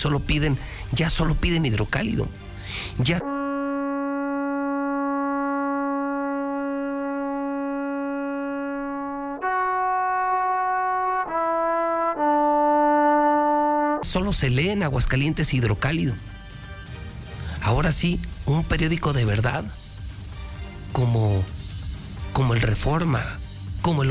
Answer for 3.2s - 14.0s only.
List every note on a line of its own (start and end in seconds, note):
3.20 9.41 C#4
9.41 11.26 F#4
11.27 12.16 E4
12.16 14.01 D4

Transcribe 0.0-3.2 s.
solo piden, ya solo piden hidrocálido. Ya